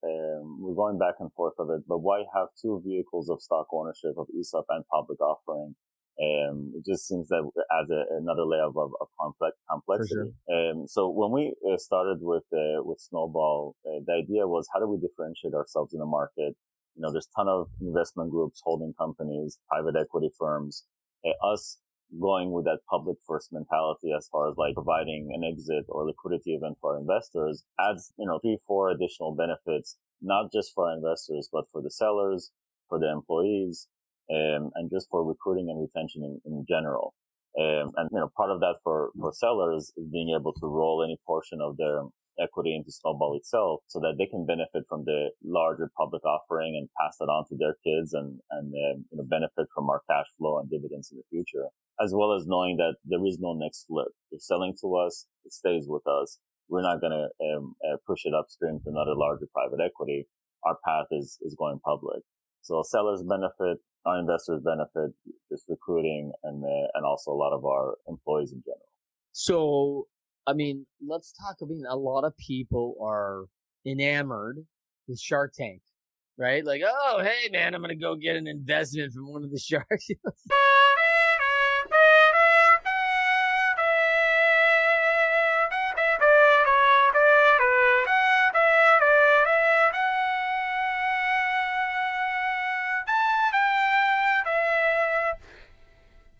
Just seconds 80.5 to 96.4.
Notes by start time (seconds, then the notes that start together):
80.50 C#5
80.96 E5
81.38 C#5
81.91 D#5
82.32 E5
82.84 F#5
83.76 E5
85.70 F#5
85.96 E5
86.20 D5
86.65 C#5
87.13 D5
87.59 B4
88.05 F#5
88.53 E5
89.00 D5
89.45 E5
89.92 F#5
93.06 A5
93.52 G5
94.44 E5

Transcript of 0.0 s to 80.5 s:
Um, we're going back and forth of it, but why have two vehicles of stock ownership of ESOP and public offering? Um, it just seems that adds a, another layer of, of complex, complexity. Sure. Um, so when we uh, started with, uh, with Snowball, uh, the idea was how do we differentiate ourselves in the market? You know, there's a ton of investment groups, holding companies, private equity firms. Us going with that public first mentality as far as like providing an exit or liquidity event for our investors adds, you know, three, four additional benefits, not just for our investors, but for the sellers, for the employees, um, and just for recruiting and retention in, in general. Um, and, you know, part of that for, for sellers is being able to roll any portion of their equity into Snowball itself so that they can benefit from the larger public offering and pass that on to their kids and, and, you know, benefit from our cash flow and dividends in the future, as well as knowing that there is no next flip. If selling to us, it stays with us. We're not going to um, uh, push it upstream to another larger private equity. Our path is, is going public. So sellers benefit, our investors benefit, just recruiting and, uh, and also a lot of our employees in general. So I mean, let's talk. I mean, a lot of people are enamored with Shark Tank, right? Like, oh, hey, man, I'm going to go get an investment from one of the sharks.